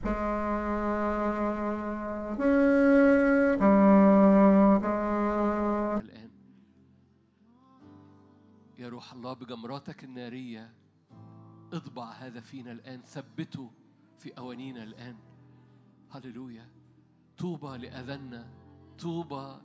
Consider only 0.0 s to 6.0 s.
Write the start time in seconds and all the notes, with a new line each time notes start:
0.03 G#3
2.37 C#4
3.59 G3
4.81 G#3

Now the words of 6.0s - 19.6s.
الآن. يا روح الله بجمراتك النارية اطبع هذا فينا الآن. ثبته في أوانينا الآن. هللويا. طوبى لأذنا طوبى